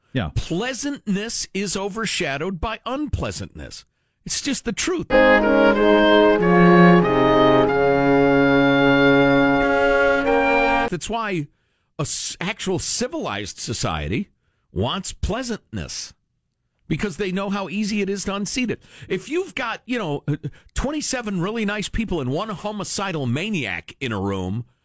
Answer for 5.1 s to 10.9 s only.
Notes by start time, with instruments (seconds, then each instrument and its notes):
5.10 cello G#3, horn C4 D#4, oboe G#4
5.42 horn C#4, oboe A#4
5.74 horn D#4 G#4, oboe C5
6.39 cello F3, horn F4, oboe C#5
7.02 cello C3, horn D#4, oboe D#5
7.67 cello C#3, horn C#4, oboe F5
9.62 cello C#4
10.24 cello A#3, horn A#4, oboe G5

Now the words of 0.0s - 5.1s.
Yeah. Pleasantness is overshadowed by unpleasantness. It's just the truth.